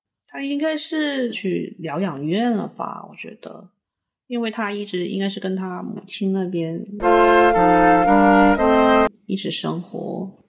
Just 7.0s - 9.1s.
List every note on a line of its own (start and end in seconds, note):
7.00 7.53 A3
7.00 7.53 F4
7.00 7.53 C5
7.00 8.56 F5
7.53 8.07 F3
7.53 8.04 D#4
7.53 8.05 A4
8.04 8.57 G3
8.04 8.56 D4
8.04 8.57 A#4
8.56 9.07 A3
8.56 9.07 C4
8.56 9.07 C5
8.56 9.07 D#5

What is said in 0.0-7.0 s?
他应该是去疗养院了吧？我觉得，因为他一直应该是跟他母亲那边